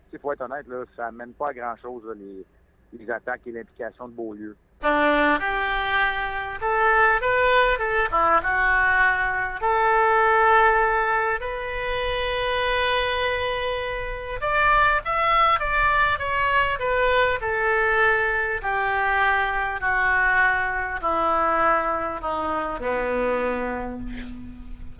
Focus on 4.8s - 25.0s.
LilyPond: \new Staff \with { instrumentName = "oboe" } { \time 4/4 \tempo 4 = 100 d'4 g'2 a'4 | b'4 a'8 e'8 fis'2 | a'2. b'4~ | b'1 |
d''4 e''4 d''4 cis''4 | b'4 a'2 g'4~ | g'4 fis'2 e'4~ | e'4 dis'4 b2 | }